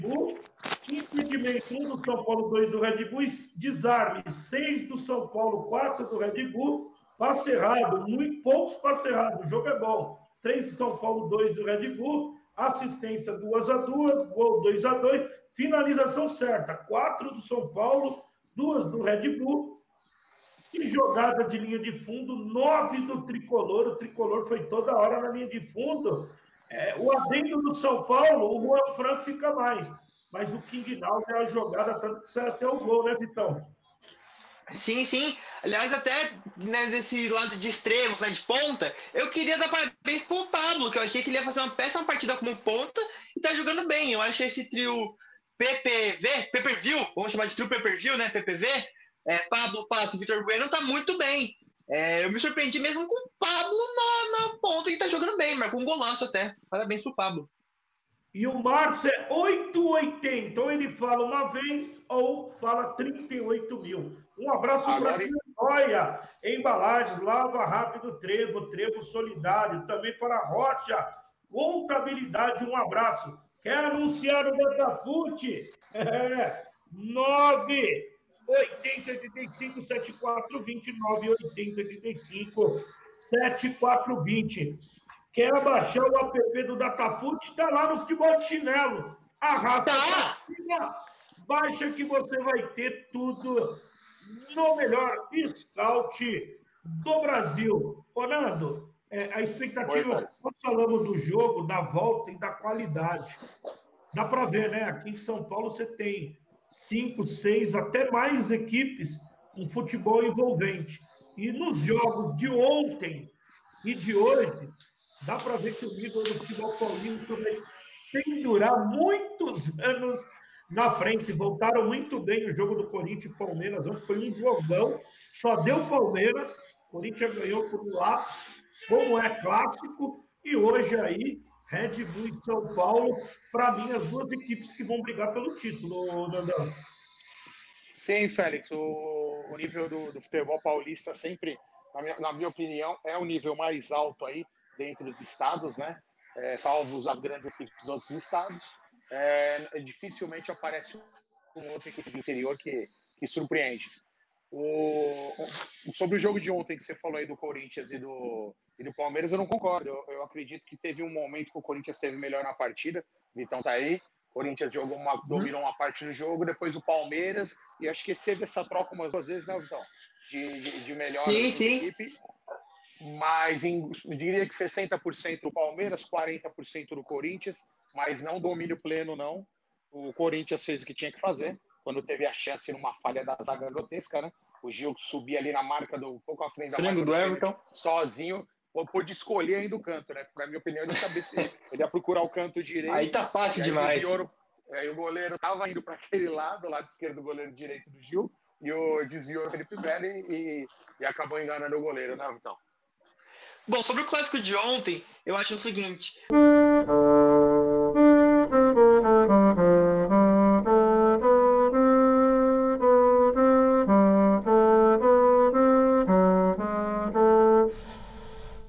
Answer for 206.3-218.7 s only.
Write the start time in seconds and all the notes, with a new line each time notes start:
206.30 D4
206.86 D3
207.93 D4
208.50 C4
208.74 A#3
209.02 A3
209.27 G3
209.55 F3
210.08 G3
210.64 A3
211.20 B3
211.71 C4
212.79 B3
213.34 C4
213.86 G3
214.45 A3
214.99 B3
215.51 C4
216.07 F#3
216.57 G#3
217.13 A3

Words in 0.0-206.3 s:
Bull. Impedimento 1 do São Paulo, 2 do Red Bull. Desarme 6 do São Paulo, 4 do Red Bull. Passe errado, muito poucos passe errado. O jogo é bom. 3 do São Paulo, 2 do Red Bull. Assistência 2 a 2 gol 2 a 2 Finalização certa, quatro do São Paulo, duas do Red Bull. E jogada de linha de fundo, nove do Tricolor. O Tricolor foi toda hora na linha de fundo. É, o adendo do São Paulo, o Juan Fran fica mais. Mas o King Now é a jogada, tanto que sai até o gol, né, Vitão? Sim, sim. Aliás, até né, desse lado de extremos, né, de ponta, eu queria dar parabéns pro Pablo, que eu achei que ele ia fazer uma péssima partida como ponta e tá jogando bem. Eu achei esse trio PPV, PPV, vamos chamar de trio PPV, né? PPV, é, Pablo, Pato, Vitor Bueno tá muito bem. É, eu me surpreendi mesmo com o Pablo na, na ponta e tá jogando bem, marcou um golaço até. Parabéns pro Pablo. E o Márcio é 880, ou ele fala uma vez ou fala 38 mil. Um abraço para Olha, embalagens, lava rápido trevo, trevo solidário, também para Rocha, contabilidade, um abraço. Quer anunciar o Datafute? É, 9 80 85 7420 9 80 85 7420. Quer baixar o app do Datafute? Está lá no futebol de chinelo. Arrasta tá. baixa que você vai ter tudo no melhor scout do Brasil. Ô, Nando, é, a expectativa, Oi, nós falamos do jogo, da volta e da qualidade. Dá para ver, né? Aqui em São Paulo você tem cinco, seis, até mais equipes com futebol envolvente. E nos jogos de ontem e de hoje, dá para ver que o nível do futebol paulista vai pendurar muitos anos na frente. Voltaram muito bem o jogo do Corinthians e Palmeiras. Ontem foi um jogão, só deu Palmeiras. Corinthians ganhou por um lápis, como é clássico. E hoje aí, Red Bull e São Paulo, para mim, as duas equipes que vão brigar pelo título, Dandão. Sim, Félix, o, o nível do, do, futebol paulista sempre, na minha, na minha, opinião, é o nível mais alto aí dentro dos estados, né? É, salvo as grandes equipes dos outros estados é, dificilmente aparece um outro equipe do interior que, que surpreende. O, sobre o jogo de ontem que você falou aí do Corinthians e do, e do Palmeiras, eu não concordo. Eu, eu, acredito que teve um momento que o Corinthians esteve melhor na partida. Vitão tá aí. O Corinthians jogou uma, dominou uma parte do jogo, depois o Palmeiras, e acho que teve essa troca umas duas vezes, né, Vitão? De, de, de melhor sim, sim. equipe. Mas em, diria que 60% do Palmeiras, 40% do Corinthians mas não domínio pleno, não. O Corinthians fez o que tinha que fazer, quando teve a chance numa falha da zaga grotesca, né? O Gil subia ali na marca do pouco à frente da marca do Everton, sozinho, pôde escolher ainda o canto, né? Na minha opinião, ele sabia se ele ia procurar o canto direito. Aí tá fácil demais. O aí o goleiro tava indo para aquele lado, o lado esquerdo do goleiro direito do Gil, e o desviou o Felipe Velho e, e acabou enganando o goleiro, né, Vitão? Bom, sobre o clássico de ontem, eu acho o seguinte: